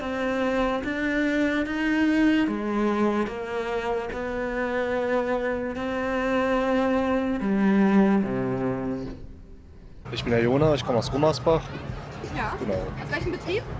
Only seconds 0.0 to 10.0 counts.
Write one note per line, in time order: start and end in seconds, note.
0.00 0.82 C4
0.83 1.66 D4
1.66 2.47 D#4
2.47 3.27 G#3
3.27 4.09 A#3
4.12 5.75 B3
5.75 7.40 C4
7.40 8.22 G3
8.23 9.05 C3